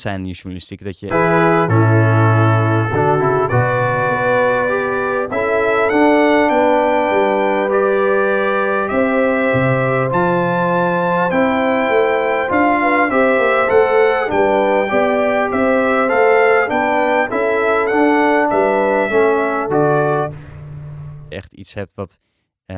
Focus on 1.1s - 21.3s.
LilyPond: <<
  \new Staff \with { instrumentName = "trumpet" } { \time 4/4 \tempo 4 = 100 b'4 a'2. | d''2. e''4 | fis''4 g''2 d''4~ | d''4 e''2 a''4~ |
a''4 g''2 f''4 | e''4 fis''4 g''2 | e''4 f''4 g''4 e''4 | fis''4 e''2 d''4 | }
  \new Staff \with { instrumentName = "horn" } { \time 4/4 gis'4 e'2 fis'4 | b'2. a'4~ | a'4 b'2.~ | b'4 c''2.~ |
c''2.~ c''8 b'8 | c''2 b'4 d''4 | c''2 b'4 a'4~ | a'4 b'4 a'2 | }
  \new Staff \with { instrumentName = "trombone" } { \time 4/4 e'4 cis'2 d'8 e'8 | fis'2 g'4 e'4 | d'2. g'4~ | g'2. f'4~ |
f'4 e'2 f'4 | g'4 a'4 d'4 g'4~ | g'4 a'4 d'4 e'4 | d'2 cis'4 fis'4 | }
  \new Staff \with { instrumentName = "tuba" } { \time 4/4 e4 a,2 d8 cis8 | b,4 b2 cis'4 | d'4 b4 g2~ | g4 c'4 c4 f4~ |
f4 c'4 a4 d'4 | c'8 ais8 a4 g4 b4 | c'4 a4 b4 cis'4 | d'4 g4 a4 d4 | }
>>